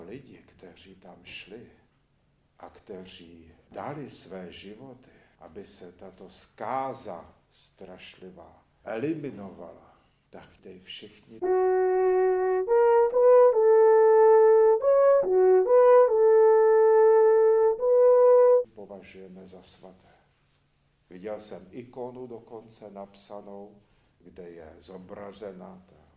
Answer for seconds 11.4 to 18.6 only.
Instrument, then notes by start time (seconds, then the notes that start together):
horn
11.42 F#4
12.67 A#4
13.13 B4
13.53 A4
14.80 C#5
15.23 F#4
15.65 B4
16.08 A4
17.78 B4